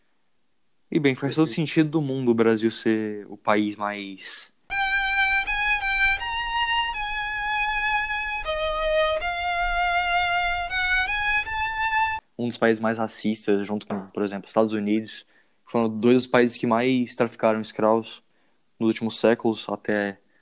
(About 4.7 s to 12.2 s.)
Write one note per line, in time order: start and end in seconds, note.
4.70 5.45 G5
5.46 5.80 G#5
5.80 6.18 G5
6.19 6.93 A#5
6.93 8.43 G#5
8.44 9.19 D#5
9.21 10.69 F5
10.69 11.07 F#5
11.07 11.44 G#5
11.45 12.19 A5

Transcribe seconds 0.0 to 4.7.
E bem, faz todo sentido do mundo o Brasil ser o país mais.